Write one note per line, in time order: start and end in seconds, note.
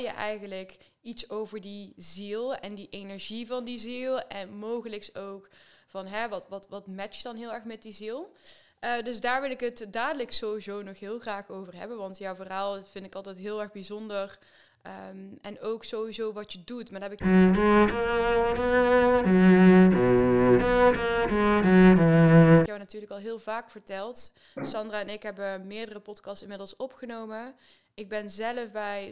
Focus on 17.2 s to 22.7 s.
17.23 17.54 F#3
17.54 17.88 G#3
17.89 18.56 A#3
18.56 19.24 B3
19.24 19.92 F#3
19.94 20.60 B2
20.60 20.94 B3
20.94 21.28 A#3
21.29 21.63 G#3
21.63 21.96 F#3
21.96 22.65 E3